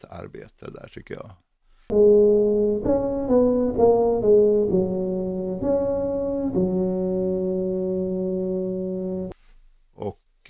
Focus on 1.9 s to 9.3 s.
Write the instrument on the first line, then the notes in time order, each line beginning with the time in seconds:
tuba
1.90 G#3
2.84 C#4
3.28 B3
3.78 A#3
4.22 G#3
4.70 F#3
5.61 C#4
6.54 F#3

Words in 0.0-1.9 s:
arbete där tycker jag.